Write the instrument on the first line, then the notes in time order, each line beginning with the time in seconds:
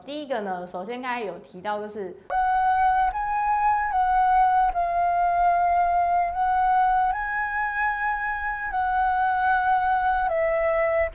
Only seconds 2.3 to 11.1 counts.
flute
2.30 F#5
3.12 G#5
3.91 F#5
4.73 F5
6.32 F#5
7.12 G#5
8.71 F#5
10.28 E5